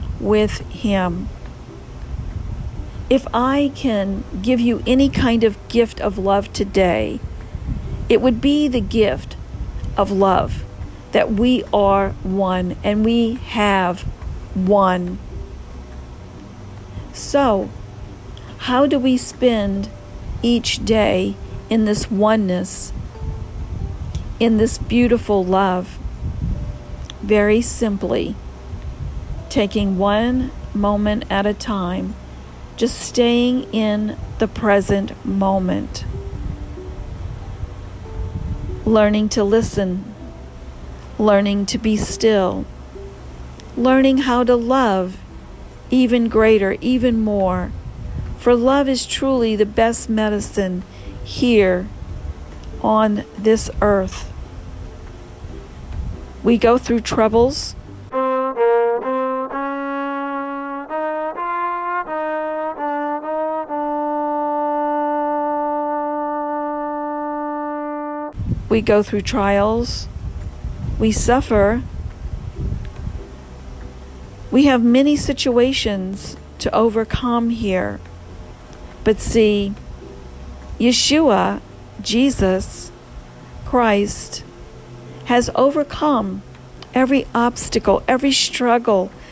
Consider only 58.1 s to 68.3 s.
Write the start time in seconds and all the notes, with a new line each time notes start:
58.11 C4
58.55 A#3
59.03 C4
59.51 C#4
60.88 D#4
61.35 F4
62.06 D#4
62.76 D4
63.21 D#4
63.67 D4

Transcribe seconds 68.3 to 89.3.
we go through trials, we suffer we have many situations to overcome here. But see, Yeshua, Jesus, Christ, has overcome every obstacle, every struggle,